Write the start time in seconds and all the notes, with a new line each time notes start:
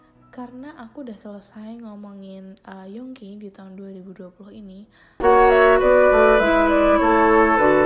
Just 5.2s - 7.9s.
5.20 A#3 F#4 C#5 F#5
5.50 E5
5.79 B3 B4 D5
6.11 A3
6.39 G#3 E4 E5
6.69 D5
6.98 A3 A4 C#5
7.57 D3 F#4 B4